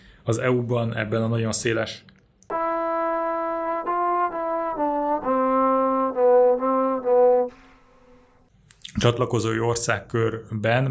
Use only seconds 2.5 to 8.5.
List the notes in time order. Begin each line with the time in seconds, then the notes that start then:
2.50 E4
3.86 F4
4.31 E4
4.76 D4
5.24 C4
6.13 B3
6.57 C4
7.02 B3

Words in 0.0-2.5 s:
az EU-ban ebben a nagyon széles